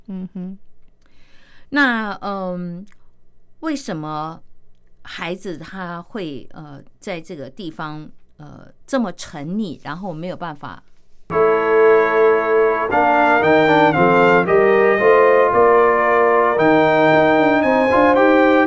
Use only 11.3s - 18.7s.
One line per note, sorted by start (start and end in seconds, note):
11.30 12.90 A3
11.30 12.89 E4
11.30 12.88 A4
11.30 12.88 C#5
12.88 13.41 A#3
12.88 13.40 D4
12.88 13.94 A#4
12.88 13.42 F5
13.40 13.93 D#3
13.40 13.67 D#4
13.40 13.92 G5
13.67 13.93 D4
13.92 14.46 F3
13.92 14.46 C4
13.92 14.45 A4
13.92 14.45 F5
14.45 14.99 G3
14.45 14.98 G4
14.45 14.98 A#4
14.45 15.52 D#5
14.98 15.52 A3
14.98 16.56 F4
14.98 15.51 C5
15.53 16.57 A#3
15.53 17.62 A#4
15.53 16.58 D5
16.56 17.10 D#3
16.56 17.88 D#4
16.56 17.62 G5
17.12 17.38 D#4
17.38 17.63 D4
17.62 17.89 C4
17.62 18.66 C5
17.62 18.14 G#5
17.91 18.17 D4
17.91 18.16 F4
18.15 18.66 D#4
18.15 18.66 G4
18.15 18.66 G5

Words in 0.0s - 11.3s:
嗯哼那嗯，为什么孩子他会呃在这个地方呃这么沉溺，然后没有办法